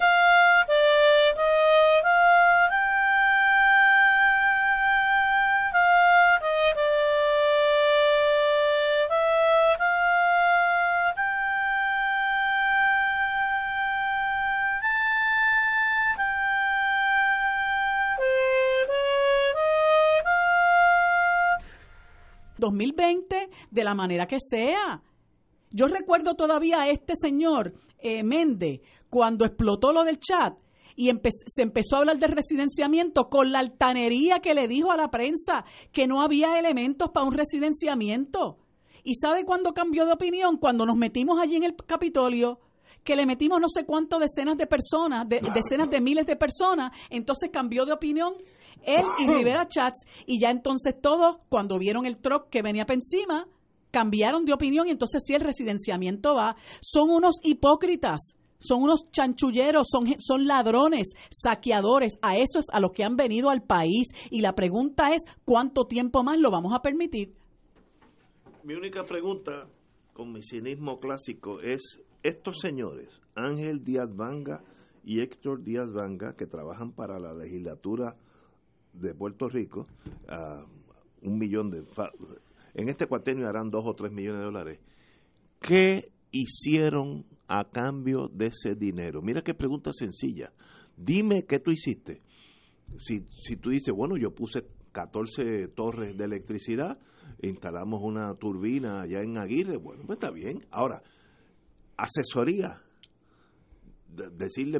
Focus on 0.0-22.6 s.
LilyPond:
\new Staff \with { instrumentName = "clarinet" } { \time 4/4 \tempo 4 = 89 f''4 d''4 dis''4 f''4 | g''1~ | g''8 f''4 dis''8 d''2~ | d''4. e''4 f''4.~ |
f''8 g''2.~ g''8~ | g''2 a''2 | g''2. c''4 | cis''4 dis''4 f''2 | }